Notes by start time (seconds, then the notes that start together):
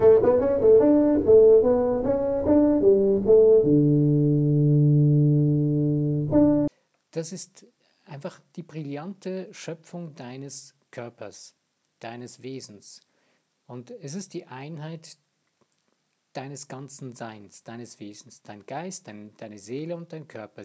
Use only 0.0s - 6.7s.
0.00 A3
0.22 B3
0.40 C#4
0.60 A3
0.79 D4
1.25 A3
1.62 B3
2.03 C#4
2.45 D4
2.81 G3
3.26 A3
3.63 D3
6.31 D4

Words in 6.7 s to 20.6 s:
das ist einfach die brillante Schöpfung deines Körpers, deines Wesens. Und es ist die Einheit deines ganzen Seins, deines Wesens, dein Geist, dein, deine Seele und dein Körper.